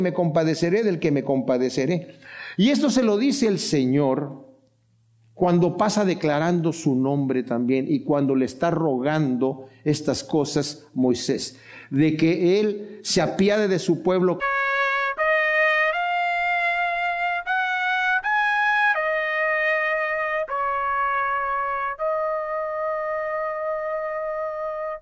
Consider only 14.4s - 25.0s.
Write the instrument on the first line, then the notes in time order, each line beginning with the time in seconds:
trumpet
14.40 C#5
15.17 D#5
15.92 F5
17.45 F#5
18.22 G#5
18.94 D#5
20.48 C#5
21.97 D#5